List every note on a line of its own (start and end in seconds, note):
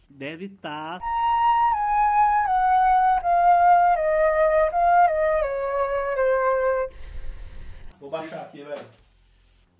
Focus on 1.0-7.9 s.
1.00 1.73 A#5
1.73 2.46 G#5
2.46 3.20 F#5
3.22 3.96 F5
3.96 4.70 D#5
4.71 5.07 F5
5.07 5.41 D#5
5.41 6.15 C#5
6.16 6.90 C5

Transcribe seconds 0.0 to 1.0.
Deve estar.